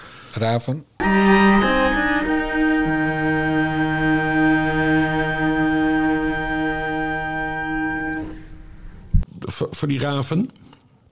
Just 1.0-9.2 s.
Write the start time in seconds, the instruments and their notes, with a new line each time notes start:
1.00 cello G3 G4, oboe D#5, clarinet A#5
1.60 cello C4 D#4, clarinet G#5
1.94 cello D4
2.25 cello D#4, oboe A#4, clarinet G5
2.85 cello D#3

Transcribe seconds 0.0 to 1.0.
Raven?